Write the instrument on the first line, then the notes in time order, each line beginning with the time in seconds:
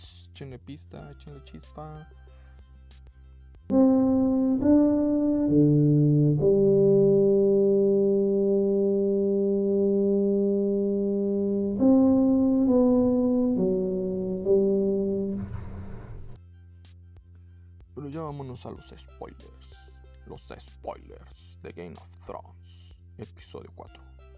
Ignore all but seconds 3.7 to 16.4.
tuba
3.70 C4
4.61 D4
5.48 D3
6.40 G3
11.79 C4
12.67 B3
13.56 F#3
14.44 G3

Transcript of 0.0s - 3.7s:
échenle pista, échenle chispa.